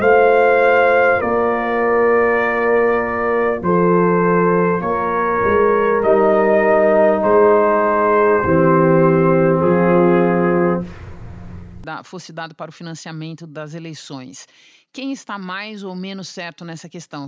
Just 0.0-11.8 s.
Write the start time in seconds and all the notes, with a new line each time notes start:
0.00 A3 F4 C5 F5
1.18 A#3 A#4 D5
3.62 F3 A4 C5
4.80 A#3 A#4 C#5
5.44 G#3
6.03 G3 D#4 D#5
7.22 G#3 G#4 C5
8.44 E3 C4 G4
9.60 F3 F4 G#4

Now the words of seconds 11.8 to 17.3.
fosse dado para o financiamento das eleições. Quem está mais ou menos certo nessa questão,